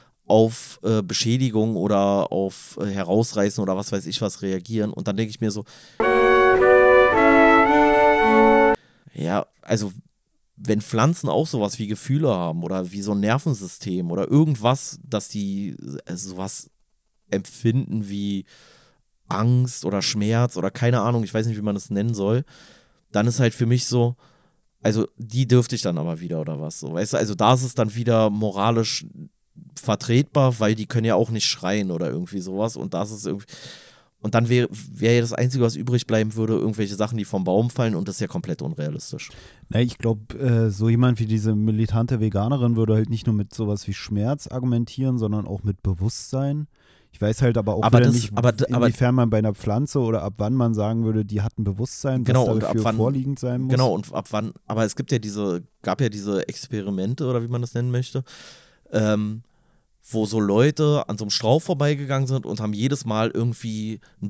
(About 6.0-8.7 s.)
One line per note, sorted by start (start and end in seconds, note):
6.00 6.56 A#3
6.00 7.09 F#4
6.00 6.56 C#5
6.00 6.56 F#5
6.57 7.12 B3
6.57 7.11 B4
6.57 7.15 D5
7.11 7.68 C#4
7.11 7.66 E4
7.11 8.75 A4
7.11 7.65 E5
7.65 8.21 D4
7.65 8.74 F#5
8.21 8.75 A3
8.21 8.75 C#4